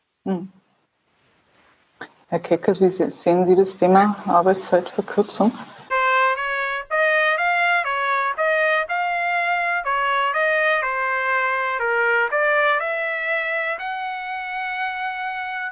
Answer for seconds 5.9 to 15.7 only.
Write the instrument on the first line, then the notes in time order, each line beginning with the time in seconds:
trumpet
5.90 C5
6.36 C#5
6.90 D#5
7.37 F5
7.84 C#5
8.37 D#5
8.88 F5
9.84 C#5
10.33 D#5
10.82 C5
11.79 A#4
12.31 D5
12.80 E5
13.78 F#5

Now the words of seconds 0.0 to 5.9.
Hm. Herr Keckers, wie sehen Sie das Thema Arbeitszeitverkürzung?